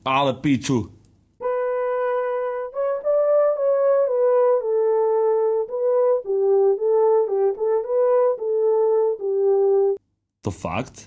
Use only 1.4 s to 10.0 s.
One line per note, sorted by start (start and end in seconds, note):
1.40 2.73 B4
2.73 3.00 C#5
3.03 3.56 D5
3.56 4.07 C#5
4.07 4.60 B4
4.60 5.68 A4
5.68 6.22 B4
6.24 6.77 G4
6.77 7.27 A4
7.27 7.54 G4
7.57 7.83 A4
7.83 8.37 B4
8.38 9.18 A4
9.19 9.97 G4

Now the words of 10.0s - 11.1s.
To fakt?